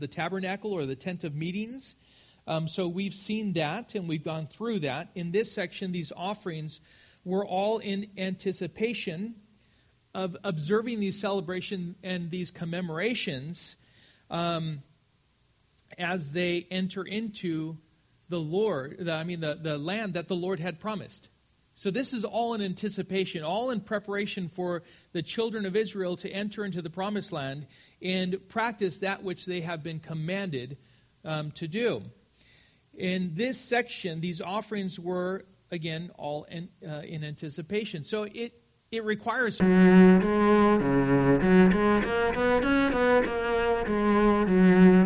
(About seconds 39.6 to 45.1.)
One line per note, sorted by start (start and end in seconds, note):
39.60 40.21 F#3
40.21 40.80 G#3
40.80 41.40 C#3
41.40 41.71 F#3
41.72 42.02 G#3
42.03 42.34 A#3
42.34 42.62 B3
42.62 42.92 C#4
42.92 43.22 B3
43.25 43.86 A#3
43.86 44.46 G#3
44.46 45.05 F#3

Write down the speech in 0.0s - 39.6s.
the tabernacle or the tent of meetings. Um, so we've seen that and we've gone through that. In this section, these offerings were all in anticipation of observing these celebrations and these commemorations. Um, as they enter into the Lord, the, I mean, the, the land that the Lord had promised. So this is all in anticipation, all in preparation for the children of Israel to enter into the promised land and practice that which they have been commanded um, to do. In this section, these offerings were, again, all in, uh, in anticipation. So it, it requires